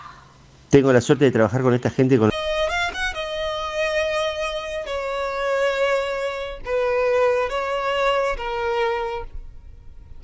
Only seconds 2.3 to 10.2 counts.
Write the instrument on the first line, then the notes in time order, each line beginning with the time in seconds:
violin
2.30 D#5
2.69 F5
2.93 F#5
3.13 D#5
4.85 C#5
6.65 B4
7.49 C#5
8.37 A#4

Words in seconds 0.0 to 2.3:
tengo la suerte de trabajar con esta gente con